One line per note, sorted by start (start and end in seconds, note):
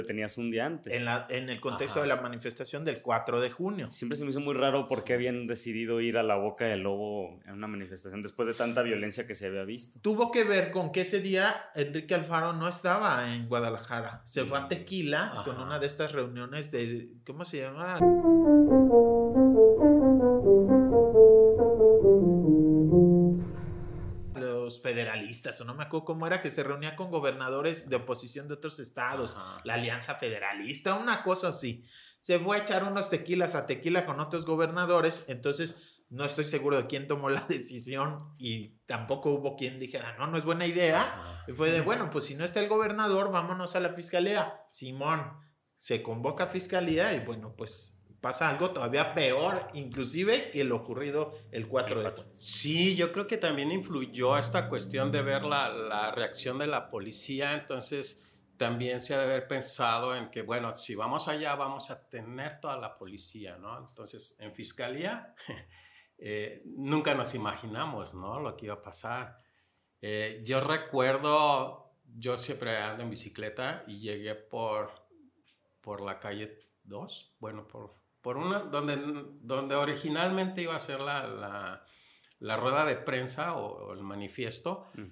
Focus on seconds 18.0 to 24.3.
18.00 18.22 F4
18.22 18.44 E4
18.44 18.66 D4
18.69 18.89 C4
18.89 19.34 A#3
19.34 19.54 C4
19.54 19.77 A3
19.80 20.00 D4
20.00 20.19 C4
20.19 20.41 B3
20.44 20.66 G3
20.68 20.90 C4
20.91 21.13 A#3
21.13 21.57 A3
21.58 21.77 A#3
21.77 21.99 A3
22.02 22.20 G3
22.20 22.43 F3
22.43 22.87 D#3
22.91 23.35 F3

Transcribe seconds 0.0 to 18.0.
detenidas un día antes. En, la, en el contexto Ajá. de la manifestación del 4 de junio. Siempre se me hizo muy raro por qué habían decidido ir a la boca del lobo en una manifestación después de tanta violencia que se había visto. Tuvo que ver con que ese día Enrique Alfaro no estaba en Guadalajara. Se fue a Tequila Ajá. con una de estas reuniones de, ¿cómo se llama?